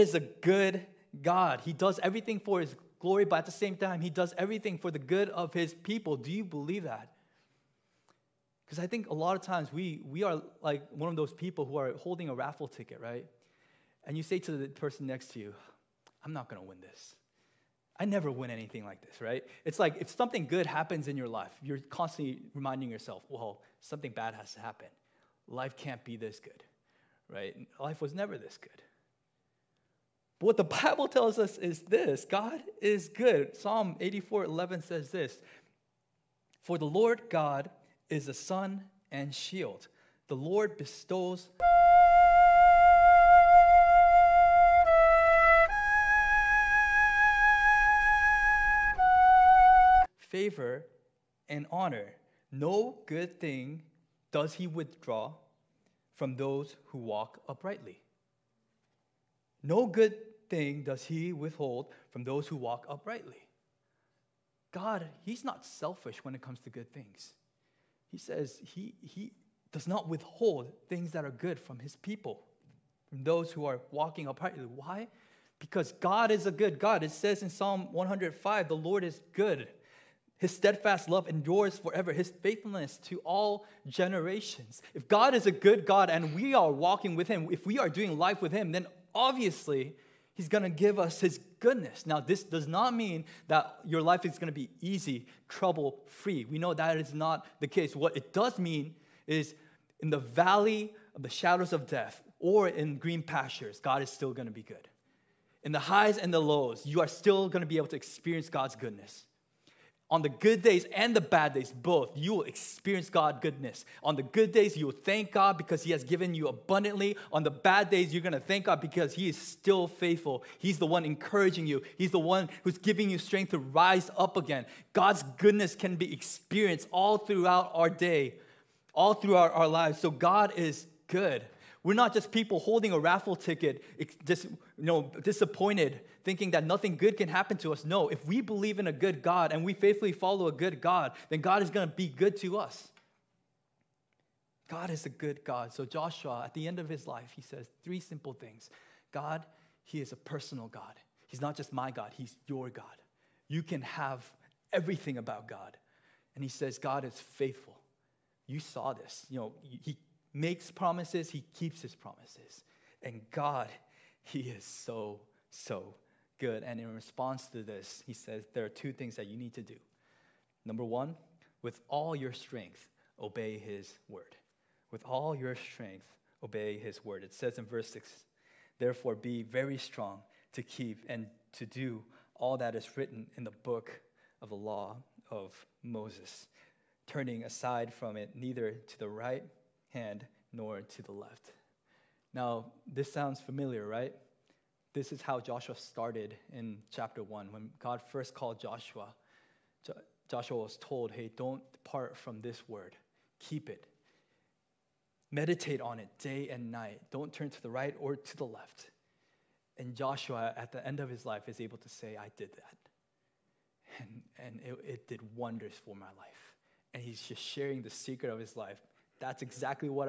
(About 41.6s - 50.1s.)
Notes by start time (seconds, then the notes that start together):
41.60 F5
44.85 E5
45.68 G#5
48.95 F#5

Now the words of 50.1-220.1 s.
favor and honor. No good thing does he withdraw from those who walk uprightly. No good thing does he withhold from those who walk uprightly. God, he's not selfish when it comes to good things. He says he, he does not withhold things that are good from his people, from those who are walking uprightly. Why? because God is a good God. It says in Psalm 105, the Lord is good. His steadfast love endures forever, his faithfulness to all generations. If God is a good God and we are walking with him, if we are doing life with him, then obviously he's going to give us his goodness. Now, this does not mean that your life is going to be easy, trouble free. We know that is not the case. What it does mean is in the valley of the shadows of death or in green pastures, God is still going to be good. In the highs and the lows, you are still going to be able to experience God's goodness. On the good days and the bad days, both, you will experience God's goodness. On the good days, you will thank God because He has given you abundantly. On the bad days, you're to thank God because He is still faithful. He's the one encouraging you, He's the one who's giving you strength to rise up again. God's goodness can be experienced all throughout our day, all throughout our lives. So, God is good. We're not just people holding a raffle ticket, just you know, disappointed, thinking that nothing good can happen to us. No, if we believe in a good God and we faithfully follow a good God, then God is going to be good to us. God is a good God. So Joshua, at the end of his life, he says three simple things. God, he is a personal God. He's not just my God, he's your God. You can have everything about God. And he says God is faithful. You saw this. You know, he makes promises, he keeps his promises. And God, he is so, so good. And in response to this, he says there are two things that you need to do. Number one, with all your strength, obey his word. With all your strength, obey his word. It says in verse 6 Therefore, be very strong to keep and to do all that is written in the book of the law of Moses, turning aside from it neither to the right hand nor to the left. Now, this sounds familiar, right? This is how Joshua started in chapter 1. When God first called Joshua, Joshua was told, hey, don't depart from this word, keep it. Meditate on it day and night. Don't turn to the right or to the left. And Joshua, at the end of his life, is able to say, I did that. And, and it, it did wonders for my life. And he's just sharing the secret of his life that's exactly what